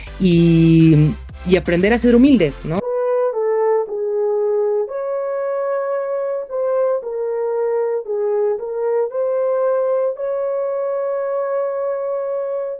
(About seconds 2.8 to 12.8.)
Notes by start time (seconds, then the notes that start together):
2.80 B4
3.33 A4
3.88 G#4
4.88 C#5
6.49 C5
7.02 A#4
8.05 G#4
8.58 A#4
9.11 C5
10.16 C#5